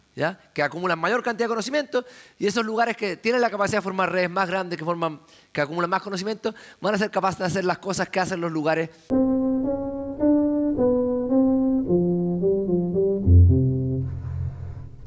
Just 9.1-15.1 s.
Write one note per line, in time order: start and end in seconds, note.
9.10 9.64 C4
9.64 10.19 C#4
10.19 10.74 D4
10.77 11.29 B3
11.29 11.84 C4
11.88 12.41 F3
12.41 12.67 G3
12.67 12.94 F3
12.94 13.21 G3
13.24 13.48 F2
13.48 14.03 C3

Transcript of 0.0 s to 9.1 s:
¿ya? que acumulan mayor cantidad de conocimiento, y esos lugares que tienen la capacidad de formar redes más grandes, que, forman, que acumulan más conocimiento, van a ser capaces de hacer las cosas que hacen los lugares